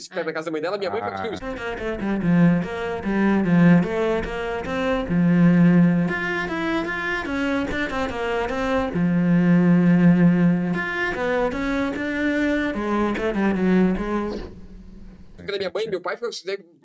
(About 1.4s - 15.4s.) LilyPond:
\new Staff \with { instrumentName = "cello" } { \time 4/4 \tempo 4 = 148 c'8 ais8 a8 g8 f4 ais4 | g4 f4 a4 ais4 | c'4 f2~ f8 f'8~ | f'8 e'4 f'4 cis'4 d'8 |
c'8 ais4 c'4 f4.~ | f2. f'4 | b4 cis'4 d'2 | gis4 a8 g8 fis4 gis4 | }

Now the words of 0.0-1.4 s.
Fica dele. na casa da mãe dela, minha mãe fica com Ah, ciúmes.